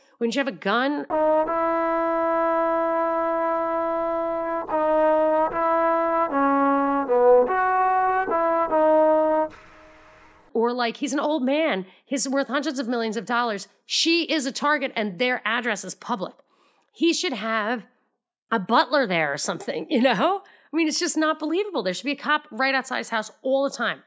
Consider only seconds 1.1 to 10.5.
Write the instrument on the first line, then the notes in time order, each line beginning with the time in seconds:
trombone
1.10 D#4
1.46 E4
4.71 D#4
5.51 E4
6.30 C#4
7.06 B3
7.47 F#4
8.30 E4
8.70 D#4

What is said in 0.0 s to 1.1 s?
Wouldn't you have a gun?